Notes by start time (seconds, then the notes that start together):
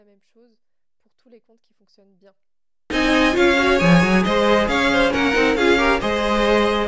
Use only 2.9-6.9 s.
2.90 C4 D#4 D#5 G#5
3.32 C#4 F4 C#5 F5
3.58 F#4
3.79 F3 G#4 G#5
4.02 F#3
4.24 G#3 C5 D#5
4.67 C#4 C#5 F5
4.91 C5
5.10 A#3 C#4 A#4 F#5
5.33 C4 D#4
5.55 C#4 F4 G#4 F5
5.77 G4 A#4
6.00 G#3 G#4 C5 D#5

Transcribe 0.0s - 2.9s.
même chose pour tous les comptes qui fonctionnent bien.